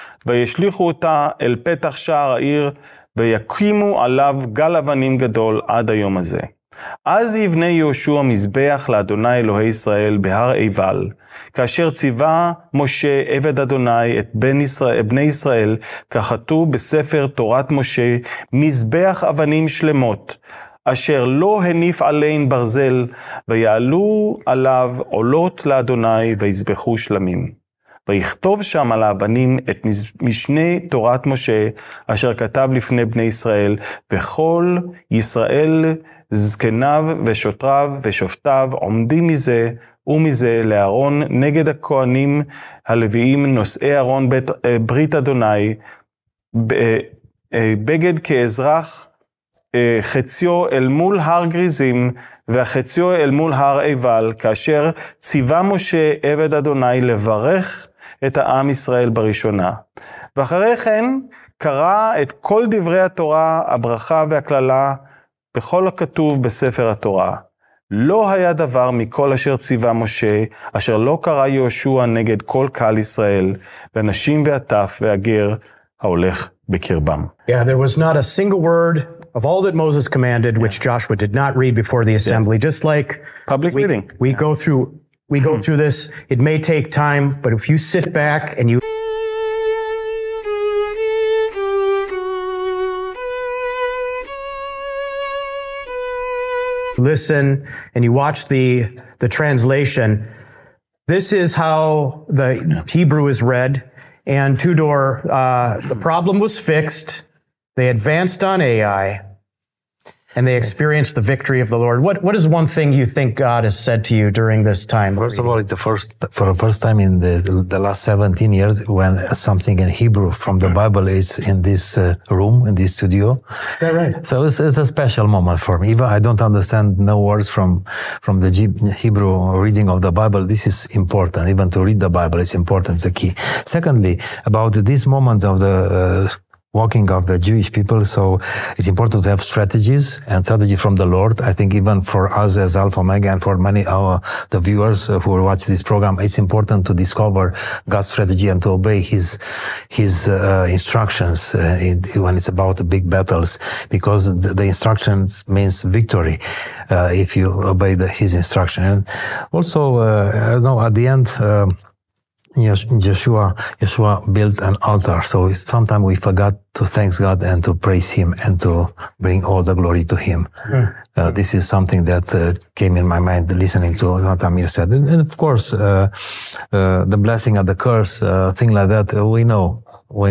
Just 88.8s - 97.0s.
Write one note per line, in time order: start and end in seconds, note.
88.80 90.43 A4
90.43 90.96 G#4
90.96 91.50 A4
91.53 92.08 G4
92.10 93.14 F#4
93.14 94.23 B4
94.26 95.86 C#5
95.86 96.95 B4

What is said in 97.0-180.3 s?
listen and you watch the the translation, this is how the Hebrew is read. And Tudor, uh, the problem was fixed. They advanced on Ai and they experienced the victory of the Lord. What what is one thing you think God has said to you during this time? First of all, it's the first for the first time in the the last 17 years when something in Hebrew from the Bible is in this uh, room in this studio. Is that right? So it's, it's a special moment for me. Even I don't understand no words from from the Hebrew reading of the Bible. This is important. Even to read the Bible is important. It's the key. Secondly, about this moment of the uh, walking of the Jewish people. So it's important to have strategies and strategy from the Lord. I think even for us as Alpha Omega and for many our the viewers who watch this program, it's important to discover God's strategy and to obey His His uh, instructions uh, it, when it's about the big battles, because the, the instructions means victory uh, if you obey the, His instruction. And also, uh, no, at the end. Um, Joshua, Joshua built an altar. So sometimes we forgot to thank God and to praise Him and to bring all the glory to Him. Mm. Uh, this is something that uh, came in my mind listening to what Amir said. And, and of course, uh, uh the blessing and the curse, uh, thing like that, uh, we know, we